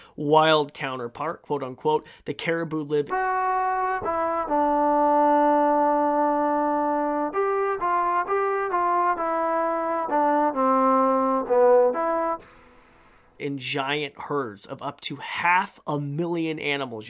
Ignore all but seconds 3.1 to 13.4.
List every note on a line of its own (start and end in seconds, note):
3.10 4.02 F#4
4.04 4.47 E4
4.47 7.33 D4
7.33 7.78 G4
7.80 8.25 F4
8.27 8.71 G4
8.71 9.16 F4
9.17 10.08 E4
10.09 10.53 D4
10.53 11.45 C4
11.48 11.93 B3
11.93 12.39 E4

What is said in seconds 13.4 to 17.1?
in giant herds of up to half a million animals,